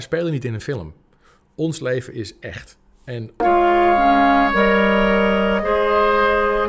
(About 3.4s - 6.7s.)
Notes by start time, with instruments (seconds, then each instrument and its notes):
3.40 bassoon G#3, clarinet F4, oboe C#5, flute F5
3.96 clarinet C#4
4.53 bassoon G3, clarinet A#4, flute D#5
5.62 bassoon G#3, clarinet G#4, oboe C5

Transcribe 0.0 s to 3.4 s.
spelen niet in een film. Ons leven is echt. En